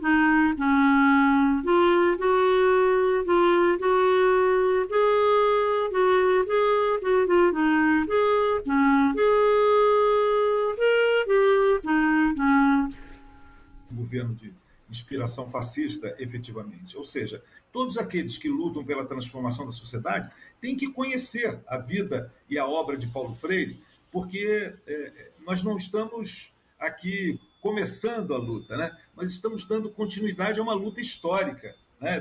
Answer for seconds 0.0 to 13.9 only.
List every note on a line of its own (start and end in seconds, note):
0.00 0.54 D#4
0.57 1.63 C#4
1.63 2.17 F4
2.18 3.24 F#4
3.24 3.78 F4
3.78 4.86 F#4
4.89 5.90 G#4
5.90 6.44 F#4
6.46 6.99 G#4
7.01 7.26 F#4
7.26 7.51 F4
7.51 8.05 D#4
8.06 8.60 G#4
8.65 9.14 C#4
9.14 10.75 G#4
10.77 11.26 A#4
11.26 11.79 G4
11.83 12.34 D#4
12.34 12.88 C#4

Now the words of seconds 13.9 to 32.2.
governo de, inspiração fascista, efetivamente. Ou seja, todos aqueles que lutam pela transformação da sociedade têm que conhecer a vida e a obra de Paulo Freire, porque é, nós não estamos aqui começando a luta, né? nós estamos dando continuidade a uma luta histórica né,